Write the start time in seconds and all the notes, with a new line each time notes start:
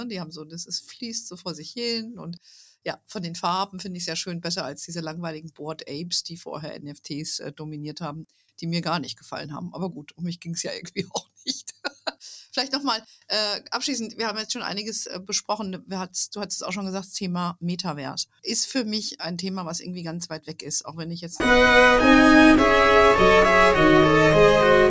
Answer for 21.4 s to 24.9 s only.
21.40 B3 B4 D#5 F#5
21.98 C4 D#4 G#5
22.56 C#4 G#4 C#5 E5
23.15 F#3 A4 D#5
23.44 G#4 E5
23.73 D#3 F#4 D#5
24.03 A4
24.31 G#3 G#4 C5
24.61 F#4